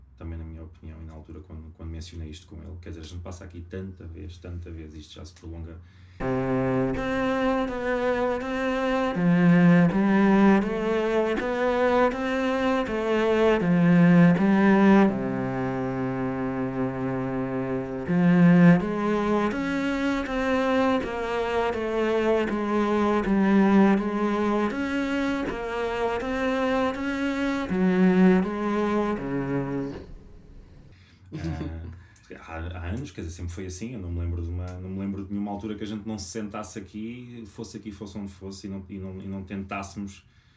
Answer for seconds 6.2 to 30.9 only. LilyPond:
\new Staff \with { instrumentName = "cello" } { \time 4/4 \tempo 4 = 81 c4 c'4 b4 c'4 | f4 g4 a4 b4 | c'4 a4 f4 g4 | c1 |
f4 gis4 cis'4 c'4 | ais4 a4 gis4 g4 | gis4 cis'4 ais4 c'4 | cis'4 fis4 gis4 cis4 | }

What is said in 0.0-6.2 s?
também na minha opinião, e na altura quando, quando mencionei isto com ele, quer dizer, a gente passa aqui tanta vez, tanta vez, isto já se prolonga